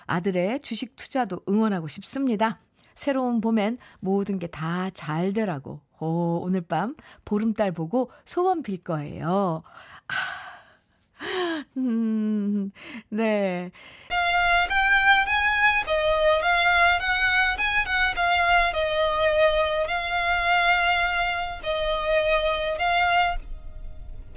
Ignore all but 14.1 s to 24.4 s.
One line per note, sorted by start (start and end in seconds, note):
14.10 14.68 F5
14.69 15.26 G5
15.26 15.84 G#5
15.86 16.42 D#5
16.42 16.99 F5
16.99 17.57 F#5
17.57 17.85 G#5
17.85 18.14 F#5
18.16 18.73 F5
18.73 19.87 D#5
19.87 21.60 F5
21.63 22.78 D#5
22.78 23.36 F5